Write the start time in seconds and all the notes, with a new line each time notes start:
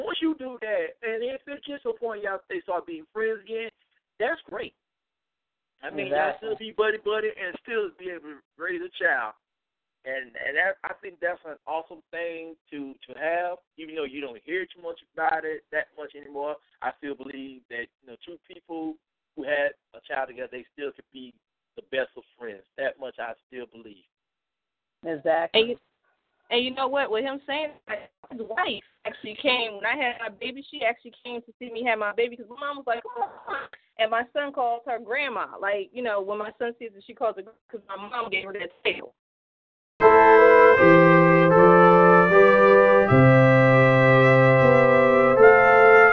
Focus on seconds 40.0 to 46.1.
40.00 A3 E4 A4 C5
40.37 B4
40.77 E3 G4 C5
41.50 F3 A4
41.57 D5
42.29 G3 G4 B4
43.07 C3 C5 E5
44.61 B3
45.35 A3 A4 F5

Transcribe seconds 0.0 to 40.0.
Once you do that, and if it gets to a point y'all they start being friends again, that's great. I mean, exactly. y'all still be buddy buddy and still be able to raise a child. And and that I think that's an awesome thing to to have. Even though you don't hear too much about it that much anymore, I still believe that you know two people who had a child together, they still could be the best of friends. That much I still believe. Exactly. And you, and you know what? With him saying that, his wife actually came when I had my baby. She actually came to see me have my baby because my mom was like, oh. and my son calls her grandma. Like you know, when my son sees it, she calls her because my mom gave her that title.